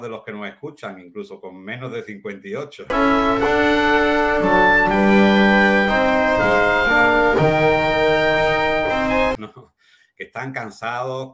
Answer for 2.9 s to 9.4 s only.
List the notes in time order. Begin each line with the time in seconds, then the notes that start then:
2.90 C#4 E4 A4 E5
3.40 D4 F#5
4.40 F#3 A5
4.90 G3 B4 G5
5.87 C4 D#4 C5
6.38 G#3 F5
6.85 A#3 D4 A#4
7.35 D#3 D#4 G5
8.35 D#4
8.89 C4 C5
9.08 G#5